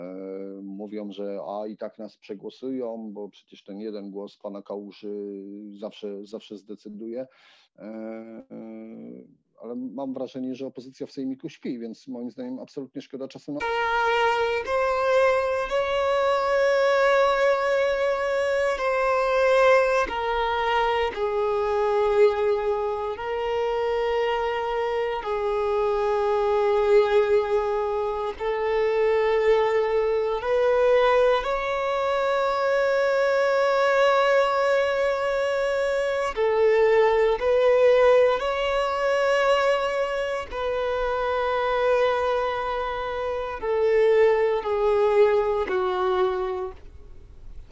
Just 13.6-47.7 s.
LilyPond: \new Staff \with { instrumentName = "violin" } { \time 4/4 \tempo 4 = 58 ais'4 c''4 cis''2~ | cis''4 c''4~ c''16 ais'4 gis'8.~ | gis'4~ gis'16 ais'2 gis'8.~ | gis'2~ gis'16 a'4.~ a'16~ |
a'16 b'4 cis''2~ cis''8.~ | cis''2 a'4 b'4 | cis''2 b'2~ | b'4 a'4 gis'4 fis'4 | }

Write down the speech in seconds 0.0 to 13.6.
mówią, że a i tak nas przegłosują, bo przecież ten jeden głos pana Kałuży zawsze, zawsze zdecyduje ale mam wrażenie, że opozycja w Sejmiku śpi, więc moim zdaniem absolutnie szkoda czasu na